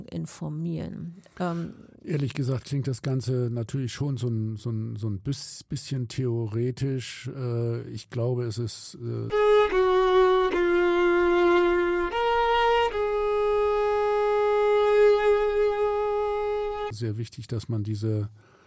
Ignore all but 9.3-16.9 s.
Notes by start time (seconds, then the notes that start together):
9.30 G#4
9.71 F#4
10.53 F4
12.11 A#4
12.91 G#4